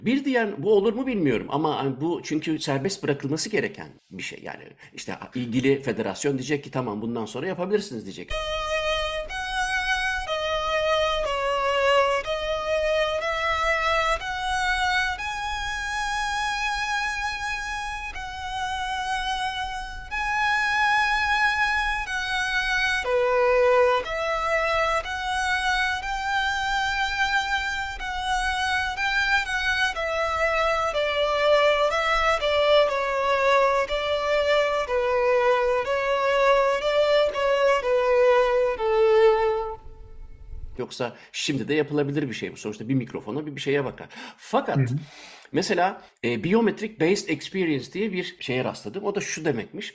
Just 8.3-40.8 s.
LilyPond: \new Staff \with { instrumentName = "violin" } { \time 4/4 \tempo 4 = 61 dis''4 fis''4 dis''4 cis''4 | dis''4 e''4 fis''4 gis''4~ | gis''2 fis''2 | gis''2 fis''4 b'4 |
e''4 fis''4 g''2 | fis''4 g''8 fis''8 e''4 d''4 | e''8 d''8 cis''4 d''4 b'4 | cis''4 d''8 cis''8 b'4 a'4 | }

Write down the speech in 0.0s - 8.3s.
Bir diğer bu olur mu bilmiyorum ama hani bu çünkü serbest bırakılması gereken bir şey. Yani işte ilgili federasyon diyecek ki tamam bundan sonra yapabilirsiniz diyecek.